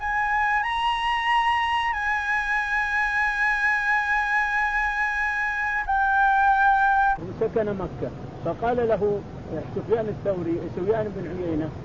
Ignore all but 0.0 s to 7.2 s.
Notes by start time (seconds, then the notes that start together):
0.00 G#5
0.62 A#5
1.92 G#5
5.85 G5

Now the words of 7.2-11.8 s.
سكن مكة. فقال له سفيان الثوري سفيان بن عيينة